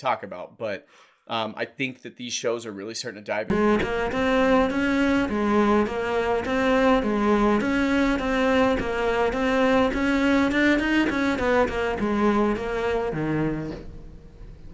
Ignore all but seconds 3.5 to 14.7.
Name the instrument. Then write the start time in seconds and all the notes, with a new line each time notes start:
cello
3.50 G#3
3.82 A#3
4.12 C4
4.70 C#4
5.29 G#3
5.86 A#3
6.45 C4
7.02 G#3
7.60 C#4
8.19 C4
8.79 A#3
9.33 C4
9.93 C#4
10.51 D4
10.79 D#4
11.09 C#4
11.38 B3
11.68 A#3
11.99 G#3
12.56 A#3
13.12 D#3